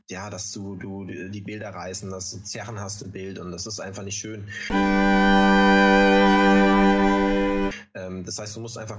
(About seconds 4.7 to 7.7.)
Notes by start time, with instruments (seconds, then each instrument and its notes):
4.70 cello G3, viola D4, violin B4 G5